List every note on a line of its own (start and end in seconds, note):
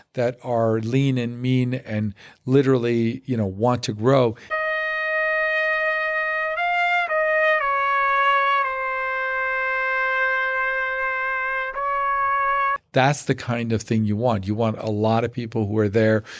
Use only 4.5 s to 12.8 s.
4.50 6.56 D#5
6.56 7.08 F5
7.08 7.60 D#5
7.60 8.63 C#5
8.63 11.74 C5
11.74 12.76 C#5